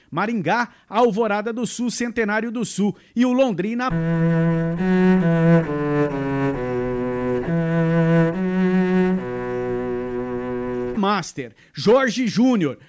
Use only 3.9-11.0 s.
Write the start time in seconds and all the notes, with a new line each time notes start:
3.90 E3
4.78 F#3
5.21 E3
5.66 D3
6.10 C#3
6.54 B2
7.46 E3
8.33 F#3
9.17 B2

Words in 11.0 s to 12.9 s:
Master. Jorge Júnior,